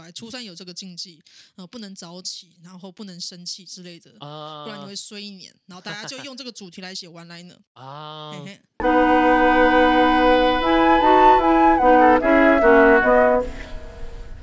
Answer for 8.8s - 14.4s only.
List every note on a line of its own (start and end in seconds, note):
8.80 10.60 B3
8.80 10.60 D#4
8.80 11.99 B4
8.80 10.61 F#5
10.60 11.00 E4
10.60 11.00 G#5
11.00 11.37 D#4
11.00 11.42 F#4
11.00 11.40 A5
11.37 11.77 E4
11.37 11.80 E4
11.37 11.77 G#5
11.77 12.20 B3
11.77 12.20 D#4
11.77 12.17 F#5
11.99 12.19 A4
12.20 12.61 C#4
12.20 12.59 E4
12.20 12.61 G#4
12.20 13.00 E5
12.59 13.01 A#3
12.59 12.99 C#4
12.59 13.41 F#4
13.01 13.41 B3
13.01 13.42 B3
13.01 13.41 D#5